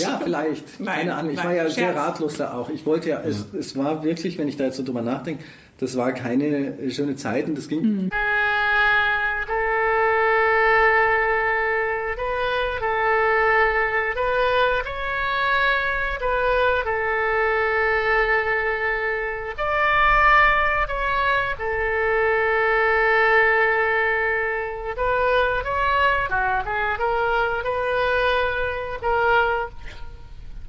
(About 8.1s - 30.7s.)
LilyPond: \new Staff \with { instrumentName = "oboe" } { \time 4/4 \tempo 4 = 89 gis'2 a'2~ | a'2 b'4 a'4~ | a'4 b'4 cis''2 | b'4 a'2.~ |
a'4 d''2 cis''4 | a'1~ | a'4 b'4 cis''4 fis'8 gis'8 | ais'4 b'2 ais'4 | }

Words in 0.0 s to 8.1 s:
Ja, vielleicht. Nein, Keine Ahnung. Ich nein, war ja Scherz. sehr ratlos da auch. Ich wollte ja, es, es war wirklich, wenn ich da jetzt so drüber nachdenke, das war keine schöne Zeit und das ging Mhm.